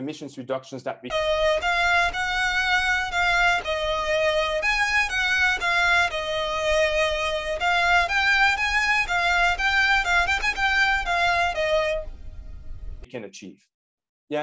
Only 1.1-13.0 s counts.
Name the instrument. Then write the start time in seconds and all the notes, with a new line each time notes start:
violin
1.10 D#5
1.61 F5
2.13 F#5
3.11 F5
3.64 D#5
4.62 G#5
5.09 F#5
5.60 F5
6.10 D#5
7.60 F5
8.08 G5
8.57 G#5
9.07 F5
9.58 G5
10.04 F5
10.27 G5
10.42 G#5
10.55 G5
11.05 F5
11.54 D#5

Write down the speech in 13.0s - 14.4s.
can achieve. Yeah,